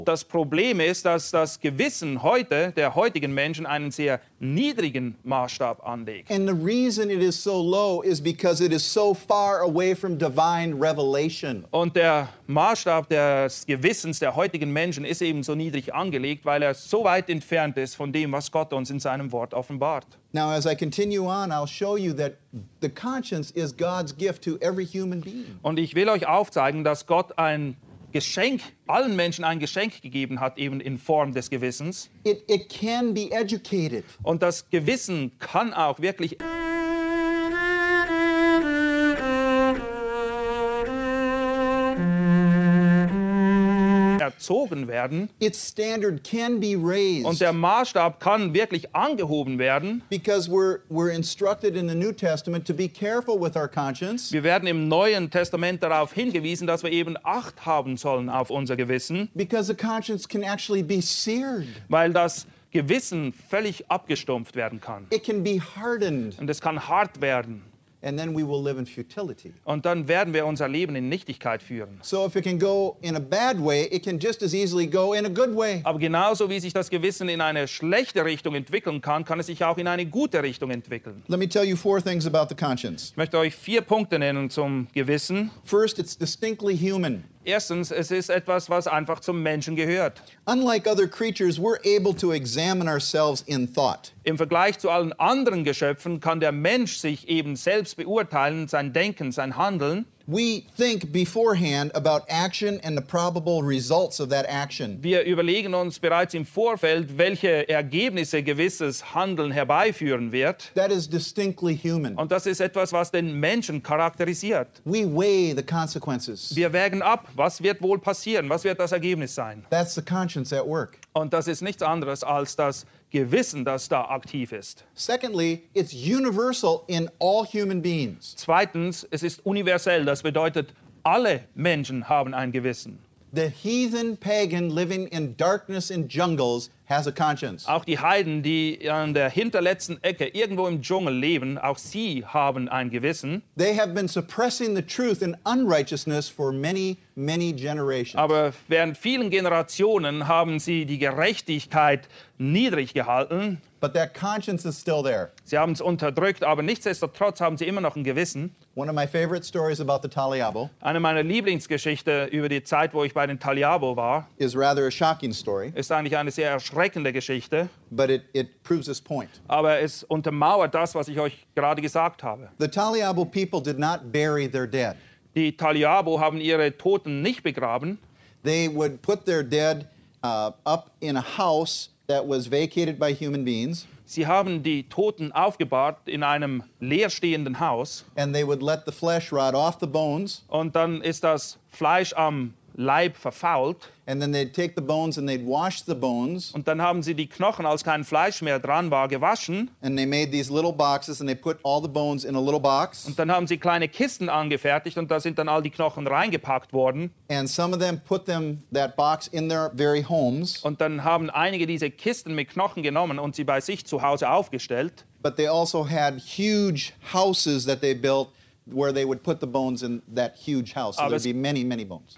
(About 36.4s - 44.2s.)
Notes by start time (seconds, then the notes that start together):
36.40 E4
37.52 F4
38.07 E4
38.62 D4
39.19 C4
39.77 A#3
40.86 C4
41.97 F3
43.10 G3